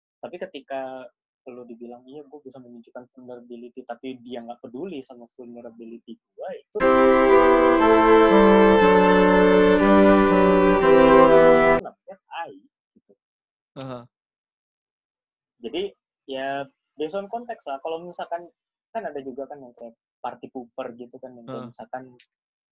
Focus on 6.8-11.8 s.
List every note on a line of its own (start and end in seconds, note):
6.80 7.28 C4
6.80 8.79 E4
6.80 7.79 G4
6.80 9.79 C5
7.28 7.78 B3
7.79 8.29 A3
7.79 9.79 A4
8.29 8.79 G3
8.80 9.80 F#3
8.80 10.80 D4
9.79 10.29 G3
9.79 11.79 G4
9.79 10.79 B4
10.29 10.79 F#3
10.80 11.79 E3
10.80 11.30 C4
10.80 11.28 C5
11.28 11.79 B3
11.28 11.78 E5